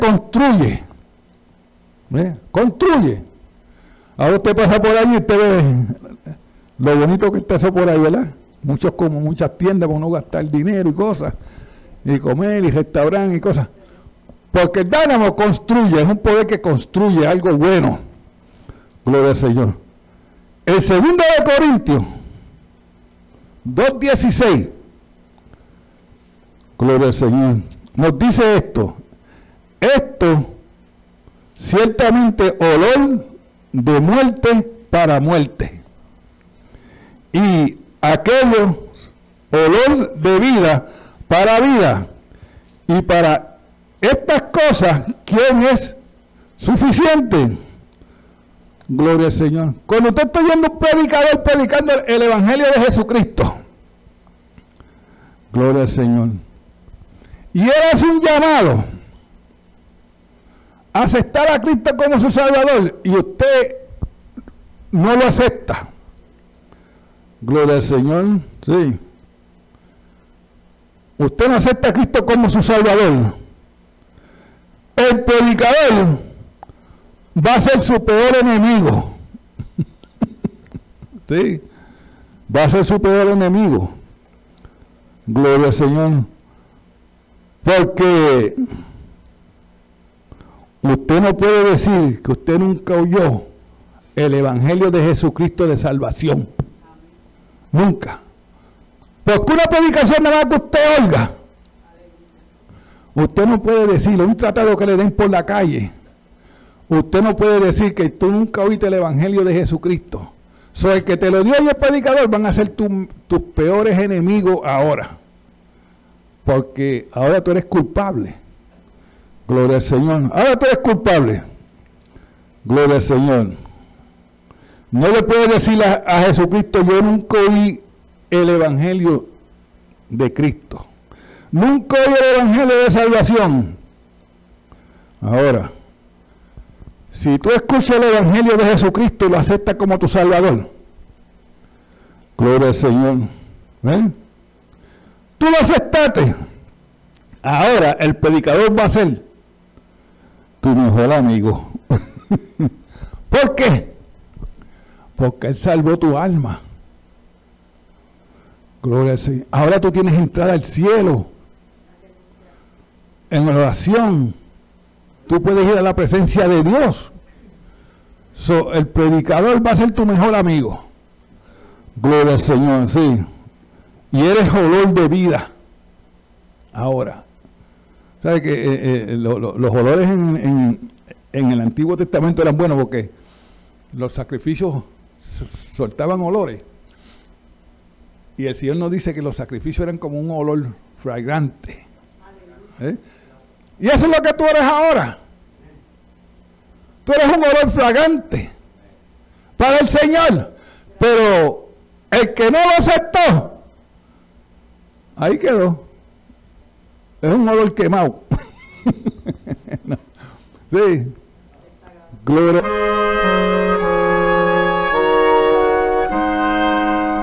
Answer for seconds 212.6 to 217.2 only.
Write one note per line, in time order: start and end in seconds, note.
212.60 213.18 G#3
212.60 214.93 G#4
212.60 213.78 C5
212.60 213.77 D#5
213.22 213.80 F#3
213.78 214.91 F3
213.78 216.08 C#5
213.78 214.93 G#5
214.91 216.06 D#3
214.91 216.08 F#4
214.91 215.51 A#5
215.52 217.22 F#5
216.08 217.22 G#3
216.08 217.22 D#4
216.08 217.22 C5